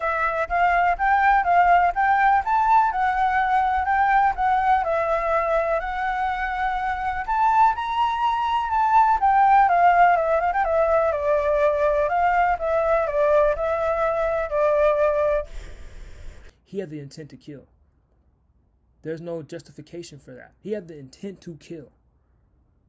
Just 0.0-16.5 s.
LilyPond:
\new Staff \with { instrumentName = "flute" } { \time 4/4 \tempo 4 = 124 e''4 f''4 g''4 f''4 | g''4 a''4 fis''2 | g''4 fis''4 e''2 | fis''2. a''4 |
ais''2 a''4 g''4 | f''4 e''8 f''16 g''16 e''4 d''4~ | d''4 f''4 e''4 d''4 | e''2 d''2 | }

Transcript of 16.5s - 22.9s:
He had the intent to kill. There's no justification for that. He had the intent to kill.